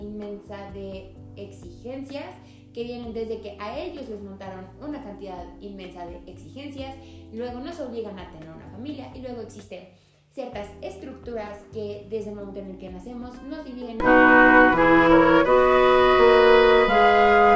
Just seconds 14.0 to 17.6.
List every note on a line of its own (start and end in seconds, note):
14.00 14.72 B2
14.00 14.72 D#4
14.00 14.76 F#4
14.00 15.07 B4
14.72 15.43 E3
14.72 15.44 E4
14.72 15.09 G#4
15.09 15.44 A#4
15.09 15.45 C#5
15.44 16.16 B3
15.44 16.87 F#4
15.44 17.56 B4
15.44 16.88 D#5
16.18 16.86 A#3
16.86 17.56 G#3
16.86 17.56 G#4
16.86 17.56 F5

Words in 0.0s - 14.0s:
inmensa de exigencias que vienen desde que a ellos les montaron una cantidad inmensa de exigencias, luego nos obligan a tener una familia y luego existen ciertas estructuras que desde el momento en el que nacemos nos dividen